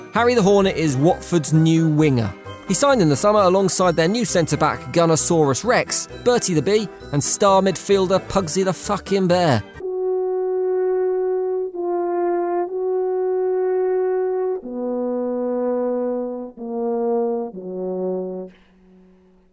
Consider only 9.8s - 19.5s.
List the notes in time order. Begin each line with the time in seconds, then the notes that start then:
9.80 F#4
11.73 F4
12.67 F#4
14.63 B3
16.57 A#3
17.53 F#3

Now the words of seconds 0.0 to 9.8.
Harry the Hornet is Watford's new winger. He signed in the summer alongside their new centre back Gunnersaurus Rex, Bertie the Bee, and star midfielder Pudsey the fucking Bear.